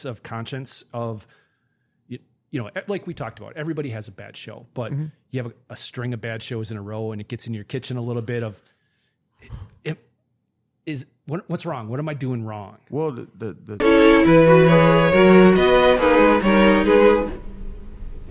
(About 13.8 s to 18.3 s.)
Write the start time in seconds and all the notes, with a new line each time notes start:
13.80 C#4 E4 A4 C#5
14.25 E3 B4
14.46 F#4
14.66 G#4 C#5
15.11 F#3 F#4 A#4
15.55 B3 B4 D#5
15.97 A#3 D#4 G#4 B4
16.18 G#3
16.41 G3 D#4 A#4 C#5
16.83 G#3 G#4 B4